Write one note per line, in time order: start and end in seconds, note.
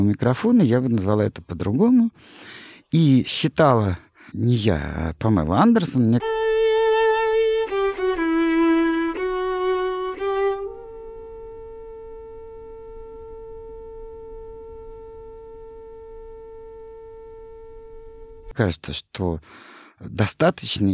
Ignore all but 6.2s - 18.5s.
6.20 7.68 A4
7.69 7.94 G4
7.97 8.17 F#4
8.17 9.15 E4
9.16 10.15 F#4
10.18 10.65 G4
10.65 18.51 A4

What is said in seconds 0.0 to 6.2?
у микрофона, я бы назвала это по-другому. И считала не я, а Памела Андерсон, мне